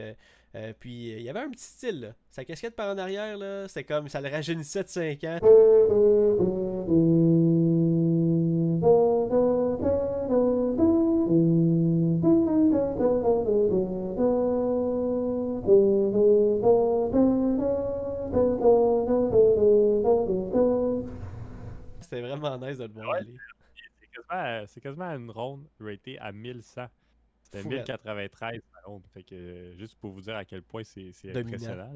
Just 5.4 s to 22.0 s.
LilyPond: \new Staff \with { instrumentName = "tuba" } { \time 4/4 \tempo 4 = 123 a4 gis4 fis4 e4~ | e2. ais4 | b4 cis'4 b4 e'4 | e2 e'8 dis'8 cis'8 b8 |
ais8 gis8 fis4 b2~ | b4 g4 gis4 ais4 | c'4 cis'4. b8 ais4 | b8 a8 gis4 ais8 fis8 b4 | }